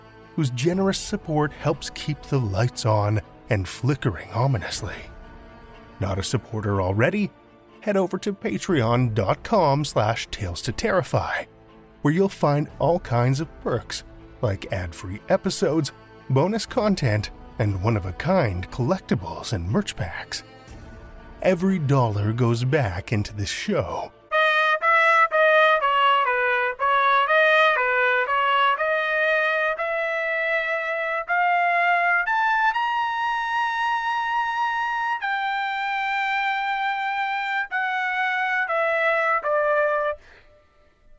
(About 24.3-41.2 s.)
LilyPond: \new Staff \with { instrumentName = "trumpet" } { \time 4/4 \tempo 4 = 121 dis''4 e''4 dis''4 cis''4 | b'4 cis''4 dis''4 b'4 | cis''4 dis''2 e''4~ | e''2 f''2 |
a''4 ais''2.~ | ais''2 g''2~ | g''2. fis''4~ | fis''4 e''4. d''4. | }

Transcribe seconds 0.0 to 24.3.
whose generous support helps keep the lights on and flickering ominously. Not a supporter already? Head over to patreon.com slash tales to terrify, where you'll find all kinds of perks like ad-free episodes, bonus content, and one-of-a-kind collectibles and merch packs. Every dollar goes back into this show